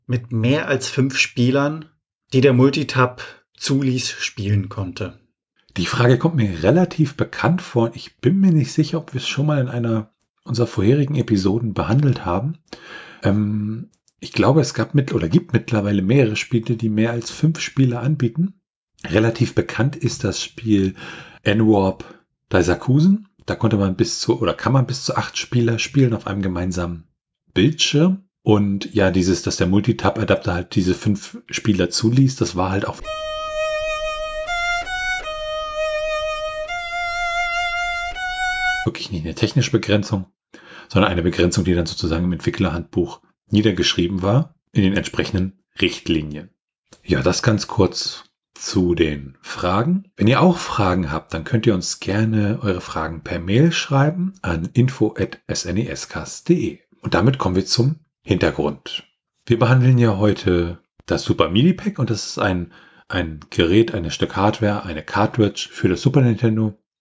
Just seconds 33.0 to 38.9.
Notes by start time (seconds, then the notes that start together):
33.04 D#5
34.46 F5
34.85 F#5
35.23 D#5
36.68 F5
38.14 F#5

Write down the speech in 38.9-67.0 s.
wirklich nicht eine technische Begrenzung, sondern eine Begrenzung, die dann sozusagen im Entwicklerhandbuch niedergeschrieben war in den entsprechenden Richtlinien. Ja, das ganz kurz zu den Fragen. Wenn ihr auch Fragen habt, dann könnt ihr uns gerne eure Fragen per Mail schreiben an info.snescast.de. Und damit kommen wir zum Hintergrund. Wir behandeln ja heute das Super MIDI Pack und das ist ein, ein Gerät, ein Stück Hardware, eine Cartridge für das Super Nintendo,